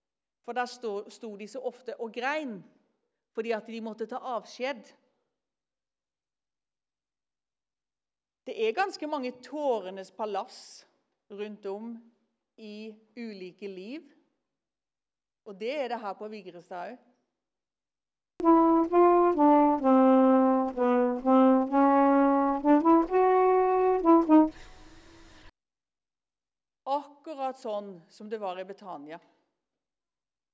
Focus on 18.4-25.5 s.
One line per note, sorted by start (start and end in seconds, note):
18.40 18.87 E4
18.88 19.34 F4
19.34 19.79 D4
19.79 20.72 C4
20.74 21.21 B3
21.22 21.68 C4
21.68 22.61 C#4
22.61 22.81 D4
22.81 23.04 E4
23.08 24.01 F#4
24.01 24.24 E4
24.26 24.49 D#4